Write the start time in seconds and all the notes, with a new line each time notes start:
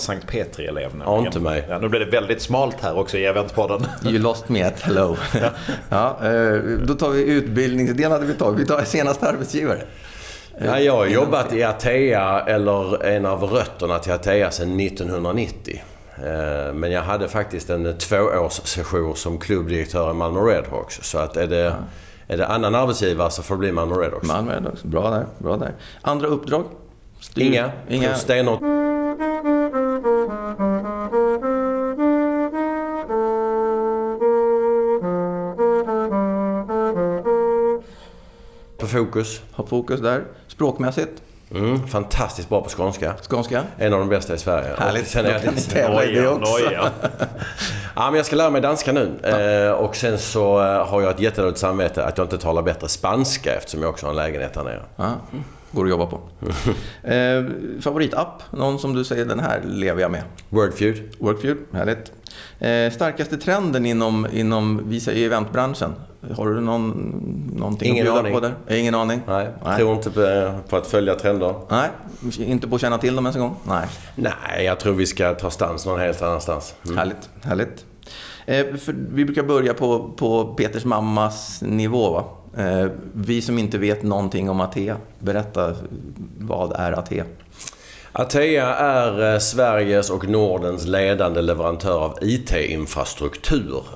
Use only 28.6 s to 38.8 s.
28.60 D4
29.18 D#4
29.42 D4
29.71 C4
30.02 A#3
30.26 G#3
30.58 G3
30.81 G#3
31.10 A#3
31.40 C4
31.96 D4
32.51 D#4
33.07 A3
34.18 A#3
35.00 F3
35.56 A#3
35.85 A3
36.08 G3
36.67 A3
36.93 F3
37.23 A#3